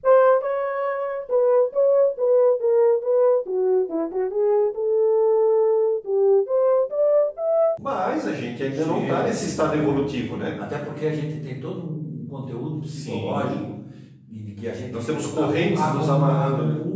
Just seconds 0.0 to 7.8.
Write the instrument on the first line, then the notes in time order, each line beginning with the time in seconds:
horn
0.03 C5
0.41 C#5
1.29 B4
1.73 C#5
2.17 B4
2.59 A#4
3.02 B4
3.46 F#4
3.89 E4
4.11 F#4
4.30 G#4
4.74 A4
6.04 G4
6.46 C5
6.90 D5
7.37 E5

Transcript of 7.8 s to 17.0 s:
Mas a gente ainda não Sim. está nesse estado evolutivo, né? Até porque a gente tem todo um conteúdo psicológico e Nós temos correntes nos acumula- amarrando, né?